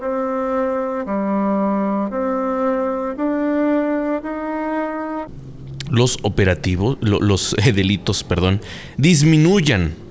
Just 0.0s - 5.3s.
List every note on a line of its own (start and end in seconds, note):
0.00 1.05 C4
1.06 2.10 G3
2.10 3.15 C4
3.16 4.22 D4
4.22 5.27 D#4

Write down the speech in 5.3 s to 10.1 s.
los operativos, los delitos, perdón, disminuyan.